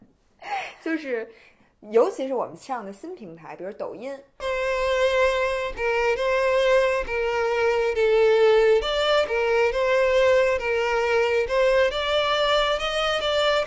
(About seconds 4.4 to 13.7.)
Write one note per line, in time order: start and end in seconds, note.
4.40 5.72 C5
5.76 6.16 A#4
6.16 7.04 C5
7.06 7.95 A#4
7.95 8.82 A4
8.82 9.26 D5
9.27 9.71 A#4
9.71 10.58 C5
10.58 11.46 A#4
11.47 11.90 C5
11.90 12.78 D5
12.78 13.20 D#5
13.20 13.64 D5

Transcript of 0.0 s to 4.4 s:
就是，尤其是我们上的新平台，比如抖音